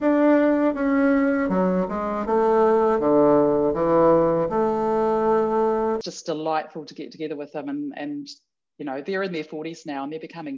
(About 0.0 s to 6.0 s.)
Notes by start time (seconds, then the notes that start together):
0.00 D4
0.74 C#4
1.49 F#3
1.88 G#3
2.25 A3
2.99 D3
3.73 E3
4.49 A3